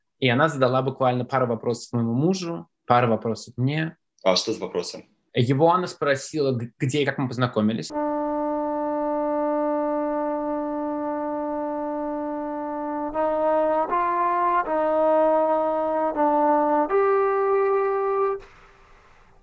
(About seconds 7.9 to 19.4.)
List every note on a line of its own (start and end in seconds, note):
7.90 13.13 D4
13.13 13.88 D#4
13.89 14.64 F4
14.65 16.14 D#4
16.14 16.89 D4
16.89 18.39 G4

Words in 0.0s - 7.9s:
И она задала буквально пару вопросов моему мужу, пару вопросов мне. А что за вопросы? Его она спросила, где и как мы познакомились.